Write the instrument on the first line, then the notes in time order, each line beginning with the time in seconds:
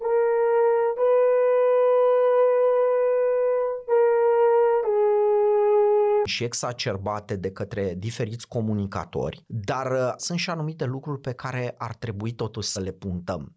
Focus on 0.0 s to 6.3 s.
horn
0.00 A#4
0.97 B4
3.87 A#4
4.83 G#4